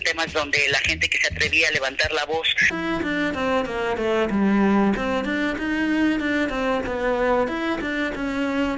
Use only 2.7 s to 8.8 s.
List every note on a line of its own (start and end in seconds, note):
2.70 3.02 E4
3.02 3.34 D4
3.34 3.65 C4
3.65 3.96 A#3
3.96 4.28 A3
4.30 4.93 G3
4.96 5.24 C4
5.24 5.56 D4
5.58 6.19 D#4
6.19 6.49 D4
6.49 6.81 C4
6.86 7.47 B3
7.47 7.79 E4
7.81 8.13 D4
8.14 8.78 C#4